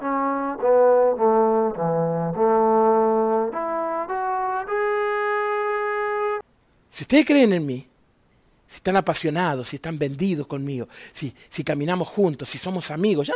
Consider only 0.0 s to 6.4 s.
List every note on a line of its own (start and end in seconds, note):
0.00 0.58 C#4
0.61 1.16 B3
1.16 1.74 A3
1.75 2.33 E3
2.35 3.52 A3
3.52 4.08 E4
4.08 4.66 F#4
4.67 6.41 G#4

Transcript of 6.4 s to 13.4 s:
si ustedes creen en mí, si están apasionados, si están vendidos conmigo, si, si caminamos juntos, si somos amigos, ya